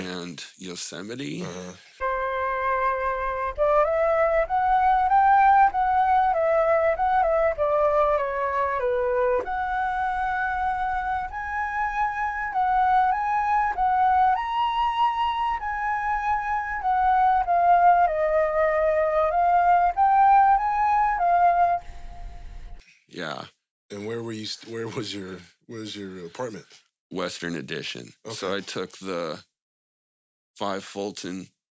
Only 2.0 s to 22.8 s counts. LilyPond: \new Staff \with { instrumentName = "flute" } { \time 4/4 \tempo 4 = 97 c''2~ c''8 d''8 e''4 | fis''4 g''4 fis''4 e''4 | fis''8 e''8 d''4 cis''4 b'4 | fis''2. gis''4~ |
gis''4 fis''4 gis''4 fis''4 | ais''2 gis''2 | fis''4 f''4 dis''2 | f''4 g''4 gis''4 f''4 | }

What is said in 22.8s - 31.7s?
Yeah. And where were you? Where was your? Where was your apartment? Western Addition. So I took the five Fulton